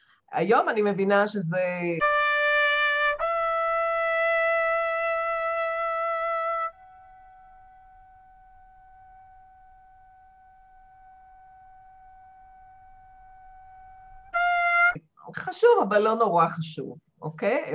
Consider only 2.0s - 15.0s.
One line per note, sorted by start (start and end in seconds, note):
2.00 3.17 D5
3.19 6.71 E5
6.71 14.33 F#5
14.33 14.91 F5